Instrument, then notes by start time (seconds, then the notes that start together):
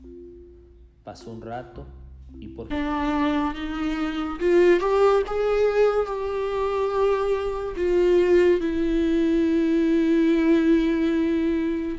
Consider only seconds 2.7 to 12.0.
viola
2.70 D4
3.54 D#4
4.39 F4
4.80 G4
5.26 G#4
6.06 G4
7.76 F4
8.60 E4